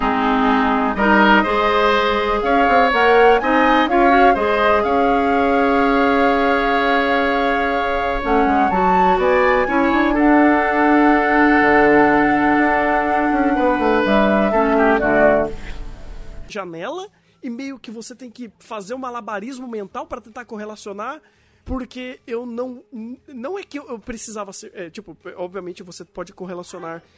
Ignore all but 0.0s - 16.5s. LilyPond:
<<
  \new Staff \with { instrumentName = "flute" } { \time 4/4 \tempo 4 = 124 gis'2 dis''2~ | dis''4 f''4 fis''4 gis''4 | f''4 dis''4 f''2~ | f''1~ |
f''4 fis''4 a''4 gis''4~ | gis''4 fis''2.~ | fis''1~ | fis''4 e''2 d''4 | }
  \new Staff \with { instrumentName = "oboe" } { \time 4/4 dis'2 ais'4 c''4~ | c''4 cis''2 dis''4 | cis''4 c''4 cis''2~ | cis''1~ |
cis''2. d''4 | cis''4 a'2.~ | a'1 | b'2 a'8 g'8 fis'4 | }
  \new Staff \with { instrumentName = "clarinet" } { \time 4/4 c'2 dis'4 gis'4~ | gis'2 ais'4 dis'4 | f'8 fis'8 gis'2.~ | gis'1~ |
gis'4 cis'4 fis'2 | e'4 d'2.~ | d'1~ | d'2 cis'4 a4 | }
  \new Staff \with { instrumentName = "bassoon" } { \time 4/4 gis2 g4 gis4~ | gis4 cis'8 c'8 ais4 c'4 | cis'4 gis4 cis'2~ | cis'1~ |
cis'4 a8 gis8 fis4 b4 | cis'8 d'2.~ d'8 | d2 d'4. cis'8 | b8 a8 g4 a4 d4 | }
>>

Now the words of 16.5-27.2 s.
janela e meio que você tem que fazer um malabarismo mental para tentar correlacionar porque eu não. Não é que eu precisava ser. É, tipo, obviamente você pode correlacionar